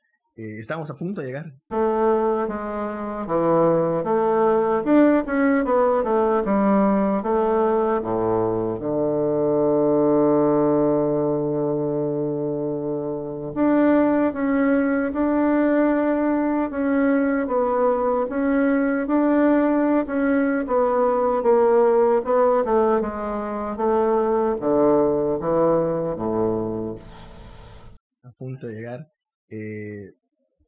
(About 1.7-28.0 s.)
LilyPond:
\new Staff \with { instrumentName = "bassoon" } { \time 4/4 \tempo 4 = 76 a4 gis4 e4 a4 | d'8 cis'8 b8 a8 g4 a4 | a,4 d2.~ | d2. d'4 |
cis'4 d'2 cis'4 | b4 cis'4 d'4~ d'16 cis'8. | b4 ais4 b8 a8 gis4 | a4 d4 e4 a,4 | }